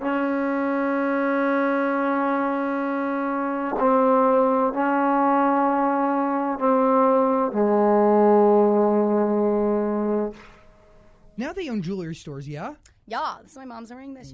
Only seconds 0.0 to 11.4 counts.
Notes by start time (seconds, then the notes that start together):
0.00 C#4
3.79 C4
4.73 C#4
6.58 C4
7.51 G#3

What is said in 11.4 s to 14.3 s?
now they own jewelry stores, yeah? Yeah, this is my mom's ring that she